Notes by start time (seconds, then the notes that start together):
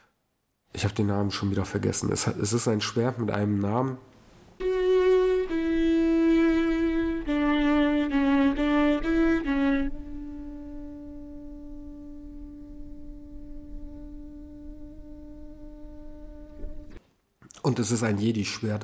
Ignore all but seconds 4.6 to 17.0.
4.60 F#4
5.49 E4
7.26 D4
8.10 C#4
8.57 D4
9.03 E4
9.44 C#4
9.88 D4